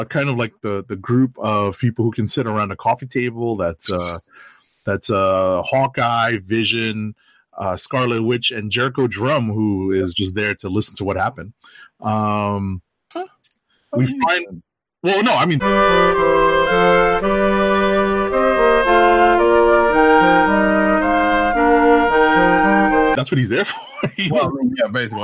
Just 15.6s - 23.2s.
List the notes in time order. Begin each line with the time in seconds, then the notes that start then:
15.60 G3 G4 B4 D5
15.87 F3
16.13 E3 C5
16.66 F3 A4 F5
17.20 G3 G4 B4 D5
18.30 C4 C5 D#5
18.57 A#3
18.84 A3 F4 F5
19.38 A#3 A#4 D5
19.88 D#3 D#4 G5
20.19 F3
20.46 G3 D#5
21.00 G#3 C5 F5
21.53 A#3 D4 A#4
22.08 D#3 D#4 G5
22.34 F3
22.62 G3
22.90 D#3 C5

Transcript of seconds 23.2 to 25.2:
that's what he's there for. He Well, was- I mean, yeah, basically.